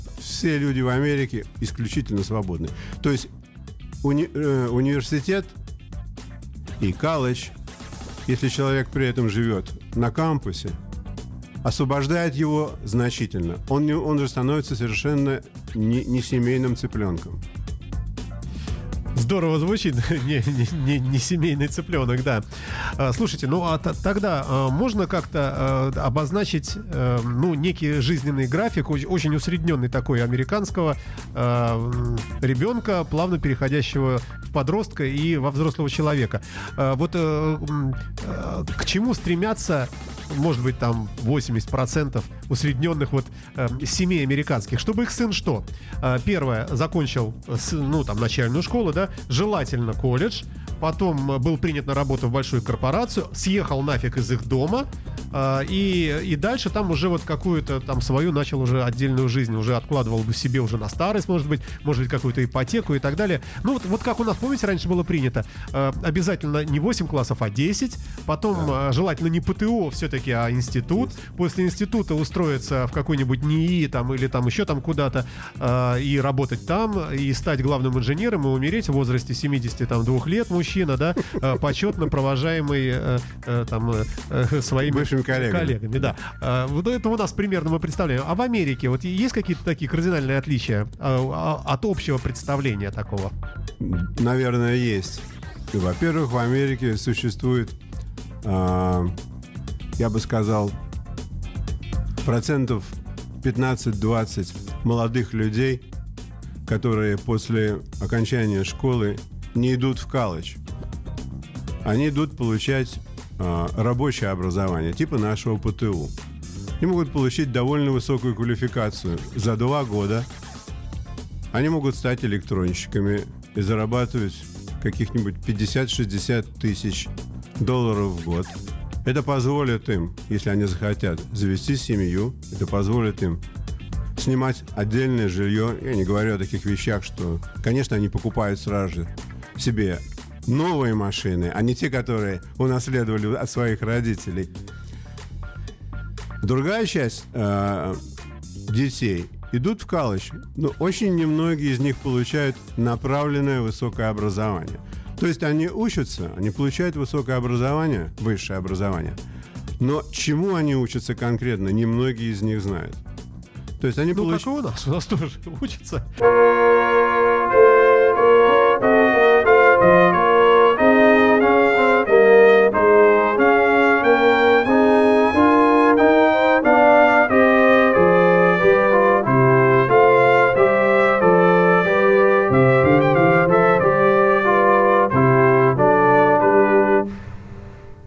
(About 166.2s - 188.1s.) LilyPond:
<<
  \new Staff \with { instrumentName = "trumpet" } { \time 4/4 \tempo 4 = 92 cis''2 c''4 cis''4 | dis''4 f''8 dis''8 cis''4 dis''4 | f''4 dis''4 c''4 f''4 | g''4 gis''2 g''4 |
f''4 dis''4 d''2 | c''4 f''4 e''4 d''4~ | d''4 e''8 f''16 g''16 f''8 e''8 d''4~ | d''4 c''4 d''4 b'4 | }
  \new Staff \with { instrumentName = "horn" } { \time 4/4 ais'2 c''4 ais'4 | a'8 ais'8 c''4 ais'4 gis'4~ | gis'4 ais'4 gis'2 | ais'4 gis'4 ais'4. c''8 |
d''4 c''2 b'4 | g'4 c''2. | b'4 c''2. | b'4 g'4 a'4 g'4 | }
  \new Staff \with { instrumentName = "trombone" } { \time 4/4 f'1 | fis'4 f'2 dis'4 | cis'8 c'8 ais4 dis'4 cis'4~ | cis'4 dis'4 f'4 dis'4 |
d'4 g'4 gis'4 g'8 f'8 | e'4 f'4 g'4 a'4 | g'2~ g'8 a'8 g'4 | f'4 e'4 d'2 | }
  \new Staff \with { instrumentName = "tuba" } { \time 4/4 ais2 a4 ais8 cis'8 | c'8 ais8 a8 f8 ais4 c'4 | cis'4 g4 gis4 cis'4 | ais4 c'4 d'4 dis'4 |
b4 c'4 f4 g4 | c4 a4 g4 f4 | g4 c8 d8 e8 f8 g4~ | g4 c4 fis4 g4 | }
>>